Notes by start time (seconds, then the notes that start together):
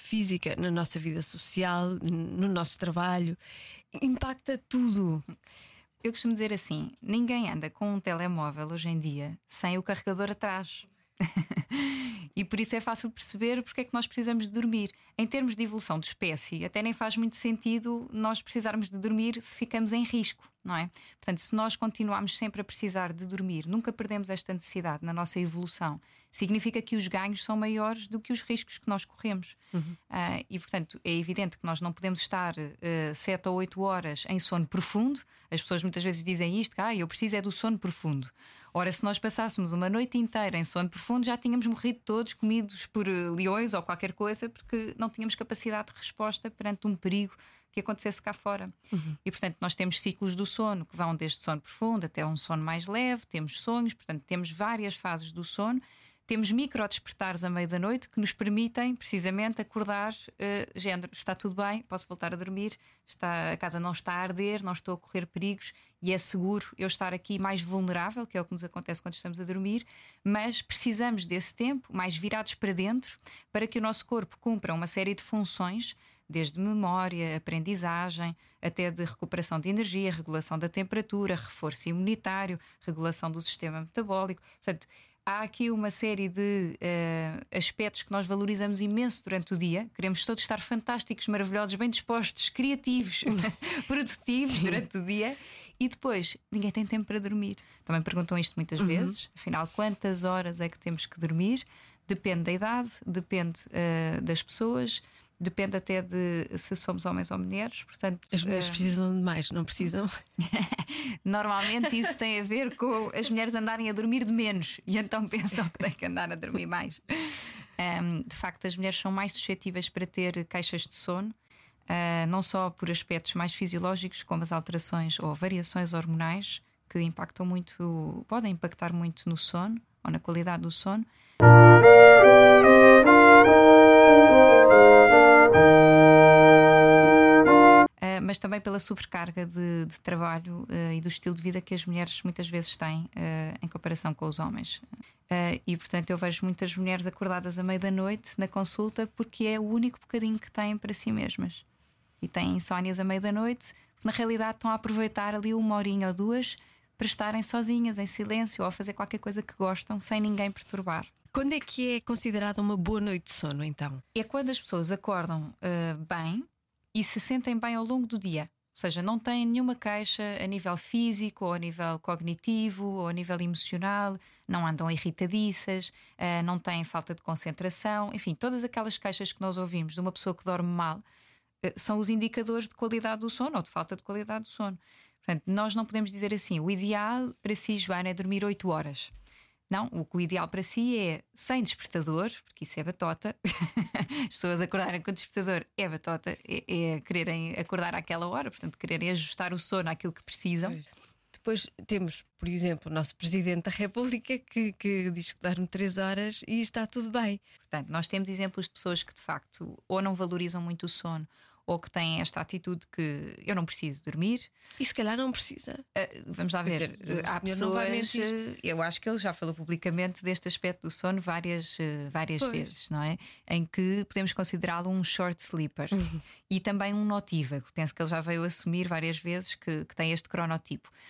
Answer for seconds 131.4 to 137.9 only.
131.40 A#2 D4 F4 A#4
131.79 A#3 A#4 D5 F5
132.19 B3 G4 G5
132.63 C4 C5 D#5
133.02 D4 F4 A#4 F5
133.44 D#4 G5
134.06 D4
134.27 C4 C5
134.48 A#3
134.69 G#3 F5
135.09 A#3 D4 A#4
135.52 D#3 D#4 G5
137.03 D#4
137.44 D4 F4 F5